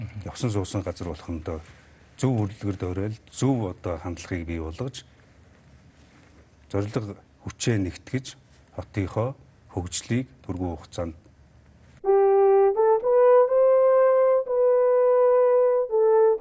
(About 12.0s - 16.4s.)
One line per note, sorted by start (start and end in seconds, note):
12.04 12.75 G4
12.75 12.99 A4
13.02 13.48 B4
13.48 14.45 C5
14.46 15.89 B4
15.89 16.38 A4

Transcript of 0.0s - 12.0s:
явсан суусан газар болохондоо зөв хөдөлгөр дөөрөл зөв одоо хандлагыг бий болгож зориг хүчээ нэгтгэж хотынхоо хөгжлийг түргүү хугацаанд